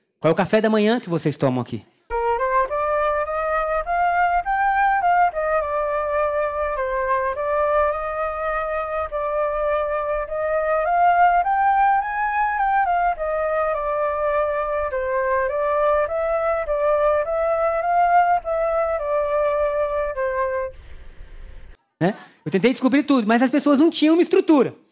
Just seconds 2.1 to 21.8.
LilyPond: \new Staff \with { instrumentName = "flute" } { \time 4/4 \tempo 4 = 103 ais'8 c''8 d''4 dis''4 f''4 | g''4 f''8 dis''8 d''2 | c''4 d''4 dis''2 | d''2 dis''4 f''4 |
g''4 gis''4 g''8 f''8 dis''4 | d''2 c''4 d''4 | e''4 d''4 e''4 f''4 | e''4 d''2 c''4 | }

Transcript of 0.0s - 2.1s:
Qual é o café da manhã que vocês tomam aqui?